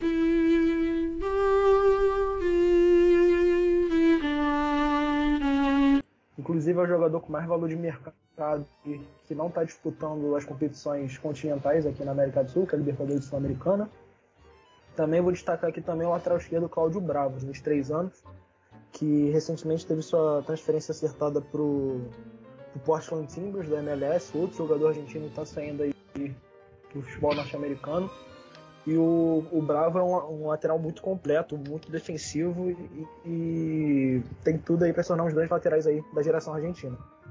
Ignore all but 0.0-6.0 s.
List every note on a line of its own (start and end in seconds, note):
0.01 1.21 E4
1.21 2.40 G4
2.40 3.90 F4
3.90 4.20 E4
4.21 5.41 D4
5.41 6.01 C#4